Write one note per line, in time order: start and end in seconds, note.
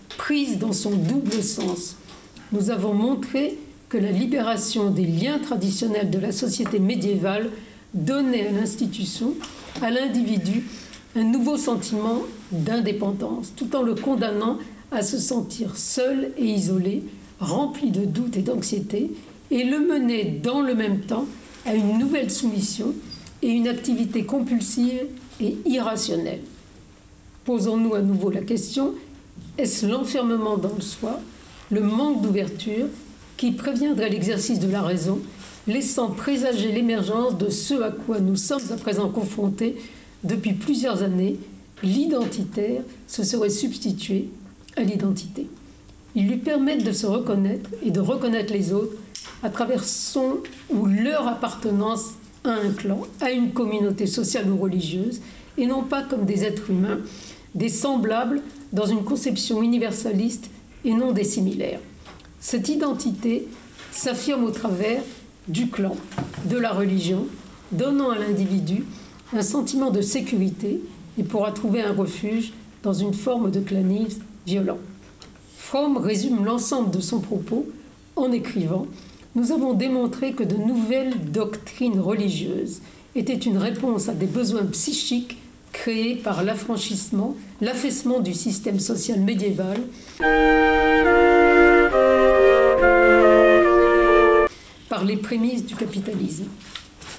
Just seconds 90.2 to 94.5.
90.20 91.05 D#4
90.20 91.03 D#4
90.20 91.91 A#4
90.20 91.05 G5
91.03 91.91 D4
91.03 91.89 F4
91.03 91.90 F5
91.90 92.34 C4
91.90 92.76 G4
91.90 93.62 C5
91.90 92.77 D#5
92.34 92.77 A#3
92.78 93.62 A3
92.78 94.47 F4
92.78 93.22 F5
93.22 93.64 D#5
93.62 94.47 A#3
93.62 94.05 A#4
93.62 94.47 D5
94.05 94.47 A4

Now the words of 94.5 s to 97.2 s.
par les prémices du capitalisme.